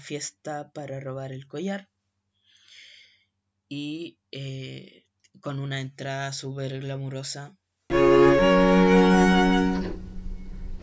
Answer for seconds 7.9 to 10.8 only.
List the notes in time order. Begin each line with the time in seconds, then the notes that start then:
7.90 C#3 F4 G#4 C#5
8.37 F#3 C#4 A#4
8.86 F#5